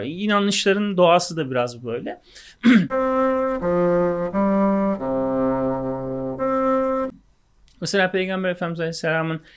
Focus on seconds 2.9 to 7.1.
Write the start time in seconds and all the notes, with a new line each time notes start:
2.90 C4
3.60 F3
4.32 G3
4.98 C3
6.37 C4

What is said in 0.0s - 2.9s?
İnanışların doğası da biraz böyle.